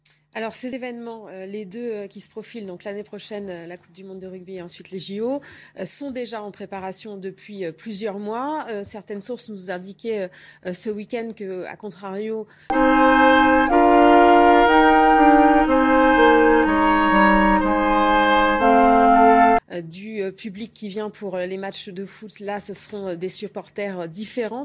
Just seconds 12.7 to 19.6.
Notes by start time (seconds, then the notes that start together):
12.70 C4 D#4 C5 G#5
13.69 D4 F4 A#4 F5
14.65 D#4 G5
15.16 D4
15.66 C4 C5 G#5
16.15 A#3
16.64 G#3 C#5 A#5
17.11 G3
17.59 G#3 C5 G#5
18.58 A3 C4 F5
19.13 A4